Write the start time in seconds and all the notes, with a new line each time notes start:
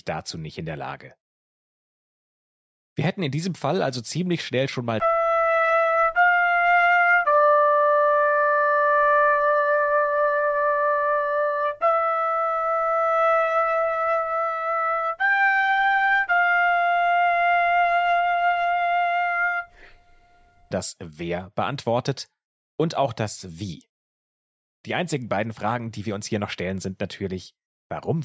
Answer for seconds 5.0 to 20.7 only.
5.00 E5
6.15 F5
7.25 D5
11.81 E5
15.18 G5
16.28 F5